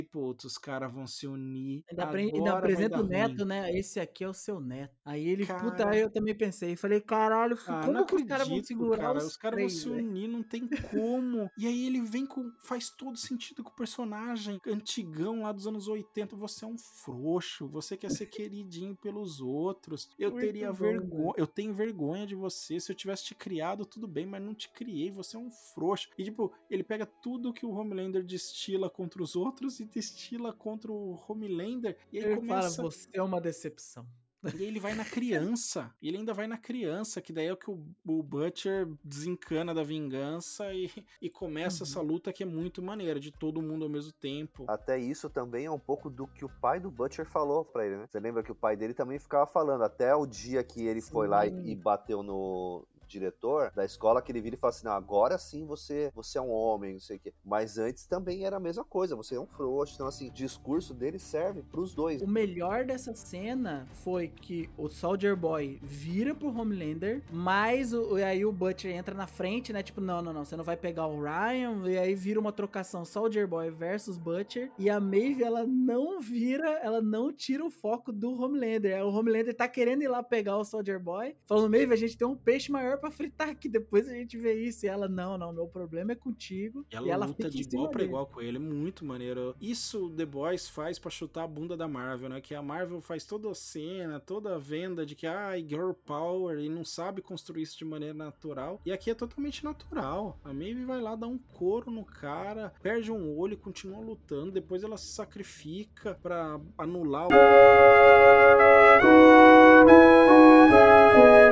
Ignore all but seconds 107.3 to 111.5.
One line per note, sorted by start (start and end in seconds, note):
107.30 109.00 C#4
107.30 109.00 G#4
107.30 109.01 C#5
107.30 108.57 F5
108.58 108.99 E5
108.99 109.87 D#4
108.99 109.85 F#4
108.99 110.70 B4
108.99 109.84 F#5
109.85 110.27 E4
109.85 110.26 E4
109.85 111.51 G#5
110.26 110.69 D#4
110.26 110.69 F#4
110.69 111.11 C#4
110.69 111.51 G#4
110.69 111.12 E5
111.12 111.51 B3
111.12 111.51 D#5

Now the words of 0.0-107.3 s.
putz, os caras vão se unir. Ainda, ainda agora vai apresenta o neto, ruim. né? Esse aqui é o seu neto. Aí ele, Cara. puta, aí eu também pensei. Falei, caralho, Ah, como que os caras vão acredito, segurar cara. os, caras vão se unir, não tem como. e aí ele vem com. Faz todo sentido com o personagem antigão lá dos anos 80. Você é um frouxo, você quer ser queridinho pelos outros. Eu Muito teria vergonha. Eu tenho vergonha de você. Se eu tivesse te criado, tudo bem, mas não te criei. Você é um frouxo. E tipo, ele pega tudo que o Homelander destila contra os outros e destila contra o Homelander. E aí Ele começa. fala, você é uma decepção. E ele vai na criança. E ele ainda vai na criança, que daí é o que o, o Butcher desencana da vingança e, e começa essa luta que é muito maneira, de todo mundo ao mesmo tempo. Até isso também é um pouco do que o pai do Butcher falou pra ele, né? Você lembra que o pai dele também ficava falando, até o dia que ele foi lá e, e bateu no diretor da escola, que ele vira e fala assim, não, agora sim você, você é um homem, não sei o quê. Mas antes também era a mesma coisa, você é um frouxo. Então, assim, o discurso dele serve pros dois. O melhor dessa cena foi que o Soldier Boy vira pro Homelander, mas o, e aí o Butcher entra na frente, né? Tipo, não, não, não, você não vai pegar o Ryan. E aí vira uma trocação Soldier Boy versus Butcher. E a Maeve, ela não vira, ela não tira o foco do Homelander. O Homelander tá querendo ir lá pegar o Soldier Boy, falando, Maeve, a gente tem um peixe maior pra fritar aqui, depois a gente vê isso. E ela, não, não, meu problema é contigo. E ela, e ela luta de igual pra igual com ele, é muito maneiro. Isso o The Boys faz pra chutar a bunda da Marvel, né? Que a Marvel faz toda a cena, toda a venda de que, ah, girl power, e não sabe construir isso de maneira natural. E aqui é totalmente natural. A Maeve vai lá dar um couro no cara, perde um olho e continua lutando. Depois ela se sacrifica pra anular